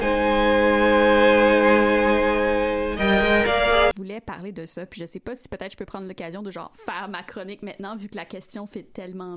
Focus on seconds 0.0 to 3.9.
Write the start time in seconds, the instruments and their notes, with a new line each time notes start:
0.00 cello G#3, viola D#4, violin C5 G#5
2.95 cello G3, viola A#4, violin D#5 G5
3.21 cello G#3
3.45 cello A#3, violin D5 F5
3.70 viola G#4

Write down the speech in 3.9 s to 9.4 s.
voulais parler de ça, puis je sais pas si peut-être je peux prendre l'occasion de genre faire ma chronique maintenant, vu que la question fait tellement